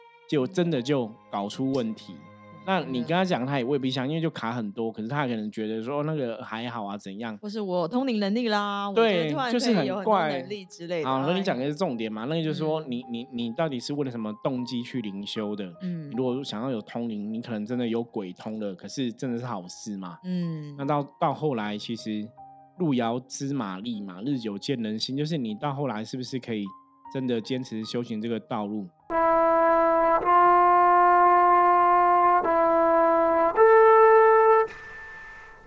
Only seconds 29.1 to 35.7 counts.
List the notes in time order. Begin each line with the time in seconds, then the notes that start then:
29.10 E4
30.21 F4
32.43 E4
33.56 A4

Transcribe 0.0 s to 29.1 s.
结果真的就搞出问题。那你跟他讲，他也未必相信，因为就卡很多。可是他可能觉得说那个还好啊，怎样？不是我通灵能力啦，对就是很怪能力之类的。啊，那你哎讲的是重点嘛。那个就是说嗯你，你你到底是为了什么动机去灵修的？嗯如果想要有通灵，你可能真的有鬼通了，可是真的是好事嘛？嗯那到到后来，其实路遥知马力嘛，日久见人心，就是你到后来是不是可以真的坚持修行这个道路？